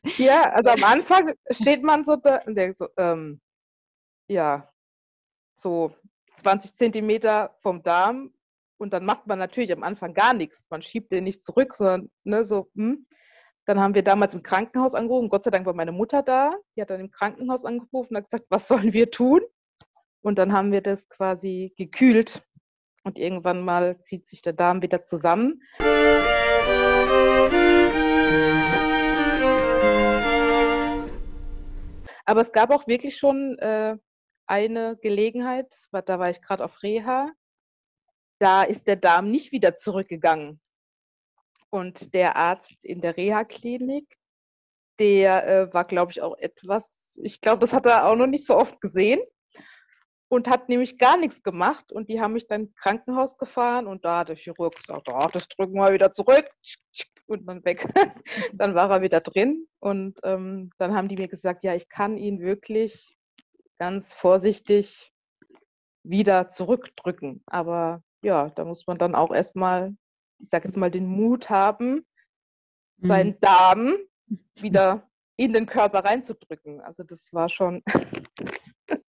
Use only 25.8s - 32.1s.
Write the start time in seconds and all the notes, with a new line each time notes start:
25.80 D4 A4 D5 F5
26.23 A#3 A#4
26.65 B3 G4 G5
27.07 C4 C5 D#5
27.49 D4 F4 A#4 F5
27.90 D#4 G5
28.30 D#3
28.78 D#4
29.16 D4
29.37 C4 C5
29.59 A#3
29.79 G#3 F5
30.20 A#3 D4 A#4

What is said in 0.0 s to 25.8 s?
Ja, also am Anfang steht man so da und denkt so, ähm, ja, so 20 Zentimeter vom Darm und dann macht man natürlich am Anfang gar nichts. Man schiebt den nicht zurück, sondern ne, so, hm. Dann haben wir damals im Krankenhaus angerufen. Gott sei Dank war meine Mutter da. Die hat dann im Krankenhaus angerufen und hat gesagt, was sollen wir tun? Und dann haben wir das quasi gekühlt. Und irgendwann mal zieht sich der Darm wieder zusammen.